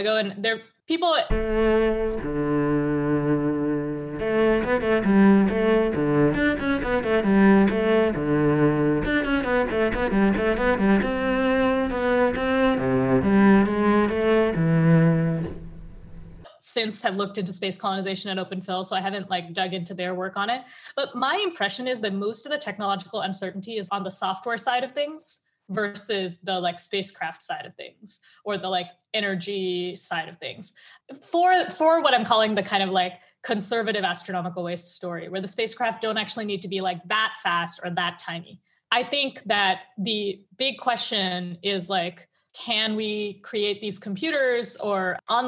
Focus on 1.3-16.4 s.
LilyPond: \new Staff \with { instrumentName = "cello" } { \time 4/4 \tempo 4 = 136 a2 d2~ | d2~ d8 a4 b8 | a8 g4 a4 d4 d'8 | cis'8 b8 a8 g4 a4 d8~ |
d4. d'8 cis'8 b8 a8 b8 | g8 a8 b8 g8 c'2 | b4 c'4 c4 g4 | gis4 a4 e2 | }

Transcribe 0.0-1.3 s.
ago and there people